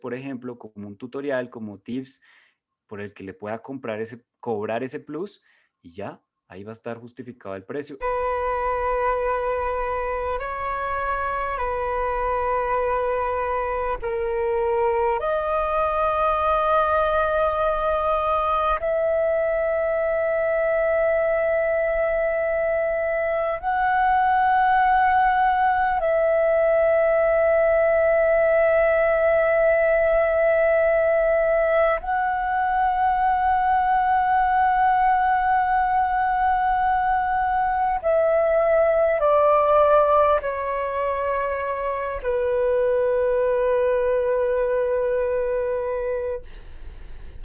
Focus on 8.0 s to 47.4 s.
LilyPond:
\new Staff \with { instrumentName = "flute" } { \time 4/4 \tempo 4 = 50 b'2 cis''4 b'4~ | b'4 ais'4 dis''2~ | dis''4 e''2.~ | e''4 fis''2 e''4~ |
e''1 | fis''1~ | fis''4 e''4 d''4 cis''4~ | cis''8 b'2.~ b'8 | }